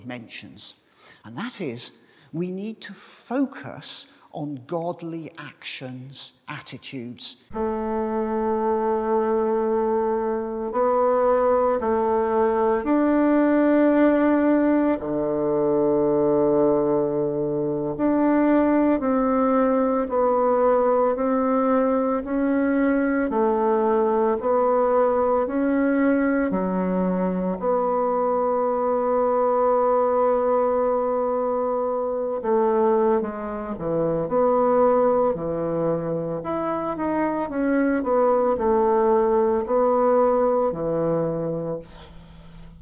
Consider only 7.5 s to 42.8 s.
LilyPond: \new Staff \with { instrumentName = "bassoon" } { \time 4/4 \tempo 4 = 56 a2. b4 | a4 d'2 d4~ | d4.~ d16 d'4 c'4 b16~ | b8. c'4 cis'4 a4 b16~ |
b8. cis'4 fis4 b4~ b16~ | b2.~ b16 a8. | gis8 e8 b4 e4 e'8 dis'8 | cis'8 b8 a4 b4 e4 | }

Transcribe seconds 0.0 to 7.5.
mentions. And that is, we need to focus on godly actions, attitudes,